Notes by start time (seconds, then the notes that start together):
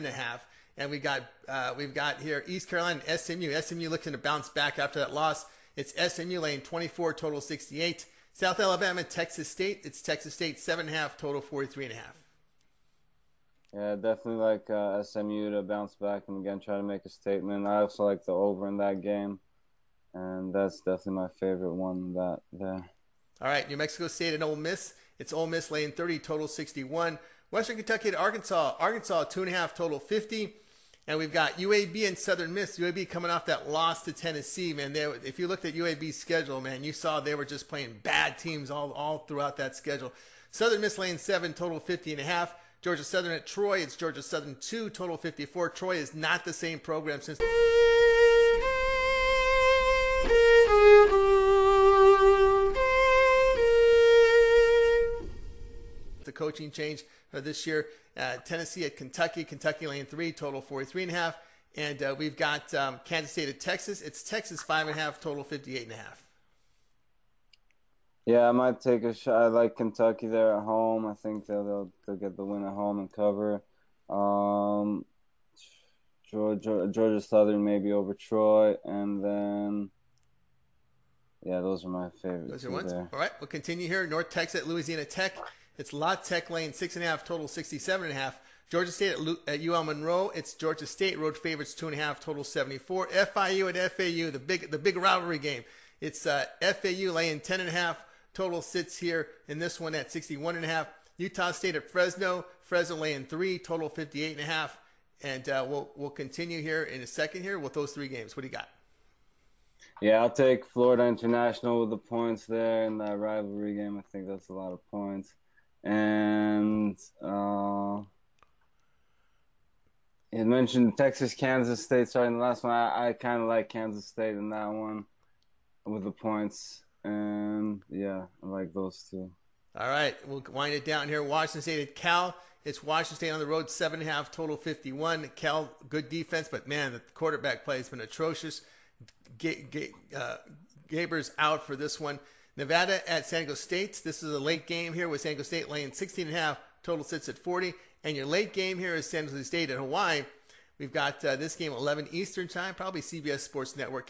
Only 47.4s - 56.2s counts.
47.40 A#4
48.61 C5
50.28 A#4
50.67 G#4
51.09 G4
52.74 C5
53.56 A#4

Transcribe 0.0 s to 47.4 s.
and a half. And we got uh, we've got here East Carolina and SMU. SMU looking to bounce back after that loss. It's SMU laying 24, total 68. South Alabama, Texas State. It's Texas State seven and a half, total 43 and a half. Yeah, definitely like uh, SMU to bounce back and again try to make a statement. I also like the over in that game, and that's definitely my favorite one. That there. All right, New Mexico State and Ole Miss. It's Ole Miss laying 30, total 61. Western Kentucky to Arkansas. Arkansas two and a half, total 50. And we've got UAB and Southern Miss. UAB coming off that loss to Tennessee, man. They, if you looked at UAB's schedule, man, you saw they were just playing bad teams all, all throughout that schedule. Southern Miss laying seven, total 50 and a half. Georgia Southern at Troy. It's Georgia Southern 2, total 54. Troy is not the same program since